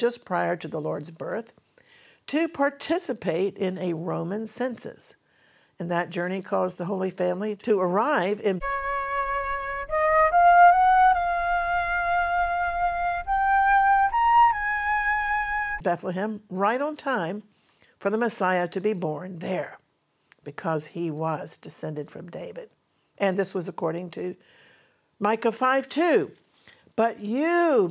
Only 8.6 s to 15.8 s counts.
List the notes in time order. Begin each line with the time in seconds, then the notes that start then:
8.61 C#5
9.88 D#5
10.31 F5
10.71 F#5
11.13 F5
13.25 G5
14.11 A#5
14.52 G#5